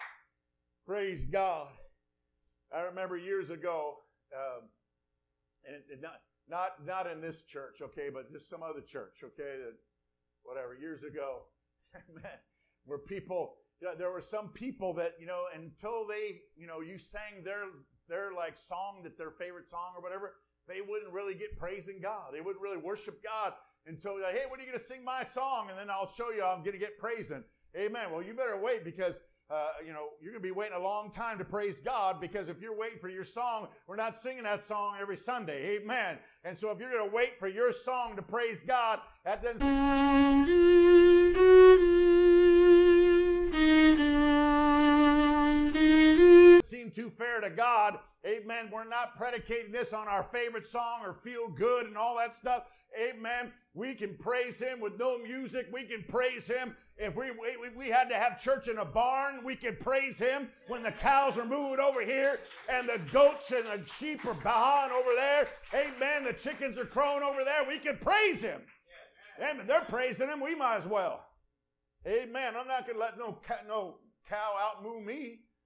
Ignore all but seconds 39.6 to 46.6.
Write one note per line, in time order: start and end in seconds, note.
39.60 40.46 C#4
40.46 41.34 F4
41.35 41.77 F#4
41.77 43.52 F4
43.52 43.96 D#4
43.97 45.72 D4
45.74 46.17 D#4
46.17 46.60 F4